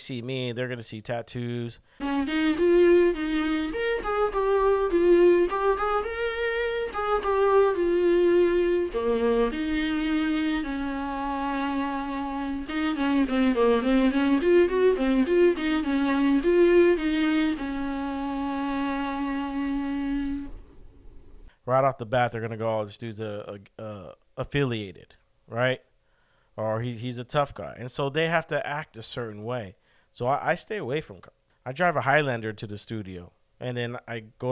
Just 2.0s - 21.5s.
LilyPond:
\new Staff \with { instrumentName = "viola" } { \time 4/4 \tempo 4 = 104 cis'8 dis'8 f'4 dis'4 ais'8 gis'8 | g'4 f'4 g'8 gis'8 ais'4~ | ais'8 gis'8 g'4 f'2 | ais4 dis'2 cis'4~ |
cis'2~ cis'8 dis'8 cis'8 c'8 | ais8 c'8 cis'8 f'8 fis'8 c'8 f'8 dis'8 | cis'4 f'4 dis'4 cis'4~ | cis'1 | }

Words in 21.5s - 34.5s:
Right off the bat, they're gonna go, "Oh, this dude's a, a, a affiliated, right?" Or he, he's a tough guy, and so they have to act a certain way. So I, I stay away from. I drive a Highlander to the studio, and then I go